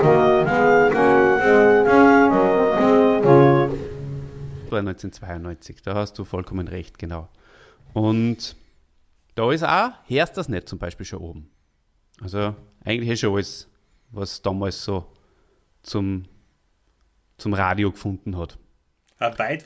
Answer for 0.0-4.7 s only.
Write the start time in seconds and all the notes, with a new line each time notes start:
0.00 D#3 A#3 F#4 D#5
0.45 G#3 B3 G#4 F5
0.92 A#3 C#4 F#4 F#5
1.39 G#3 C4 G#4
1.84 C#4 F5
2.29 F#3 A#4 D#5
2.55 C4
2.69 A#3
2.78 G#3 C4 G#4
3.23 C#3 F4 C#5